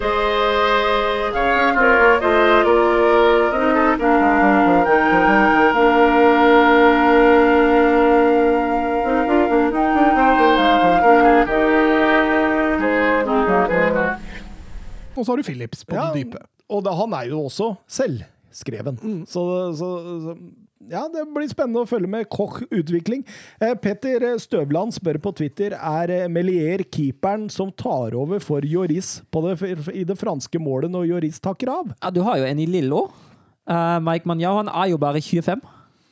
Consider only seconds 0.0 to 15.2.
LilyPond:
<<
  \new Staff \with { instrumentName = "flute" } { \time 4/4 \tempo 4 = 136 dis''2. f''4 | cis''4 dis''4 d''2 | dis''4 f''2 g''4~ | g''4 f''2.~ |
f''1~ | f''2 g''2 | f''2 dis''2~ | dis''4 c''4 gis'4 b'4 | }
  \new Staff \with { instrumentName = "oboe" } { \time 4/4 c''2. cis''4 | f'4 c''4 ais'2~ | ais'8 a'8 ais'2.~ | ais'1~ |
ais'1~ | ais'2. c''4~ | c''4 ais'8 gis'8 g'2~ | g'4 gis'4 dis'4 gis'8 fis'8 | }
  \new Staff \with { instrumentName = "clarinet" } { \time 4/4 gis'1 | ais'4 f'2. | dis'4 d'2 dis'4~ | dis'4 d'2.~ |
d'1~ | d'8 dis'8 f'8 d'8 dis'2~ | dis'4 d'4 dis'2~ | dis'2 c'8 ais8 gis4 | }
  \new Staff \with { instrumentName = "bassoon" } { \time 4/4 gis2. cis8 cis'8 | c'8 ais8 a4 ais2 | c'4 ais8 gis8 g8 f8 dis8 f8 | g8 dis8 ais2.~ |
ais1~ | ais8 c'8 d'8 ais8 dis'8 d'8 c'8 ais8 | gis8 f8 ais4 dis2~ | dis4 gis4. fis8 f4 | }
>>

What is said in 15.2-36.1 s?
Og så har du Phillips på Ja, den dype. Og det, han er jo også selvskreven. Så, så, så ja, det blir spennende å følge med Koch utvikling. Eh, Petter Støvland spør på Twitter er Melier keeperen som tar over for Joris på det, i det franske målet når Joris takker av. Ja, du har jo en i Lillo. Uh, Mike Manjao han er jo bare 25.